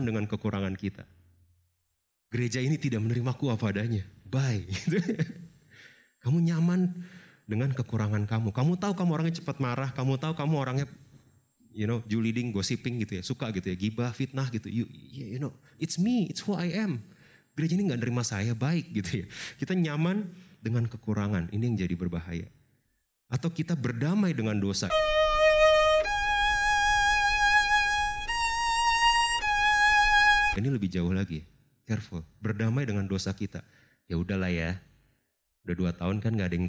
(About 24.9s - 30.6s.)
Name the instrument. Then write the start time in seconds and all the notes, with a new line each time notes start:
violin
24.90 D#5
26.04 G#5
28.27 A#5
29.41 G#5